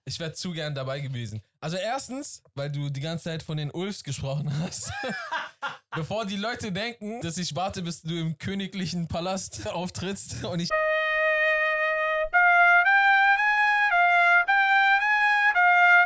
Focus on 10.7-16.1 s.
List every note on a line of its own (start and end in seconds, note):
10.70 12.29 D#5
12.32 12.84 F5
12.84 13.37 G5
13.37 13.90 G#5
13.90 14.44 F5
14.47 15.00 G5
15.00 15.53 G#5
15.54 16.05 F5